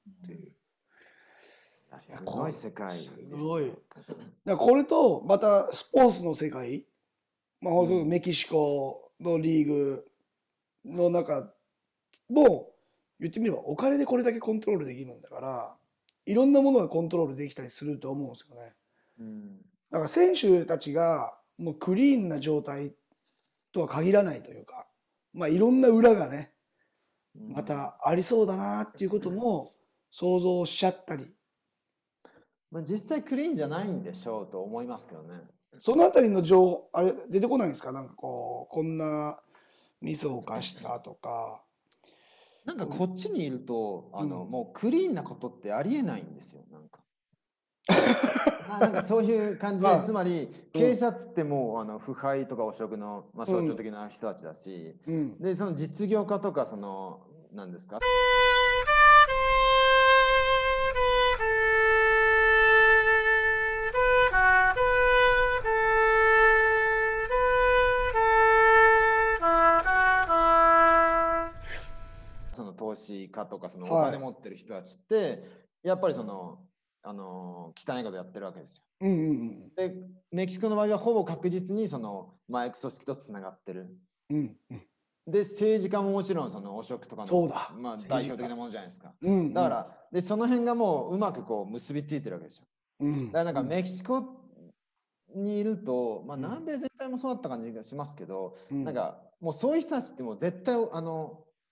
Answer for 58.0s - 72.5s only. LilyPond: \new Staff \with { instrumentName = "oboe" } { \time 4/4 \tempo 4 = 142 b'2 d''4 c''4~ | c''2. b'4 | a'1~ | a'2 b'4 fis'4 |
b'2 a'2~ | a'2 b'2 | a'2. e'4 | fis'4 e'2. | }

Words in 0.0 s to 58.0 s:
っていう。やすごい。世界ですよ。すごい。だこれと、またスポーツの世界、まあ、メキシコのリーグの中も、言ってみればお金でこれだけコントロールできるんだから、いろんなものがコントロールできたりすると思うんですよね。うんだから選手たちがもうクリーンな状態とは限らないというか、まあいろんな裏がね、またありそうだなっていうことも想像しちゃったり、まあ、実際クリーンじゃないんでしょうと思いますけどね。そのあたりの情報、あれ出てこないんですか？なんかこう、こんなミスを犯したとか。なんかこっちにいると、あの、うんもうクリーンなことってありえないんですよ、なんか。ななんかそういう感じで、はいつまり警察ってもうあの腐敗とか汚職の、まあ、象徴的な人たちだし、うん。でその実業家とかそのなんですか？